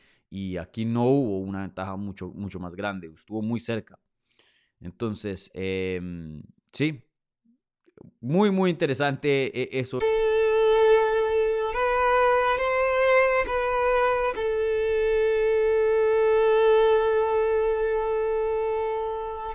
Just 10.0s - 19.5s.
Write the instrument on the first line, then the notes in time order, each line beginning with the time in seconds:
violin
10.00 A4
11.74 B4
12.58 C5
13.47 B4
14.35 A4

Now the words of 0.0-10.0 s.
Y aquí no hubo una ventaja mucho, mucho más grande, estuvo muy cerca. Entonces, em, sí, muy, muy interesante e, eso.